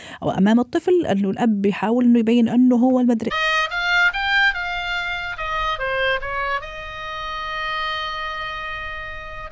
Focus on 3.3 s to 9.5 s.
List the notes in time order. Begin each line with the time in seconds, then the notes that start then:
3.30 D#5
3.70 F5
4.13 G5
4.54 F5
5.37 D#5
5.78 C5
6.21 C#5
6.60 D#5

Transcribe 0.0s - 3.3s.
أو أمام الطفل إنه الأب بيحاول إنه يبين إنه هو المدري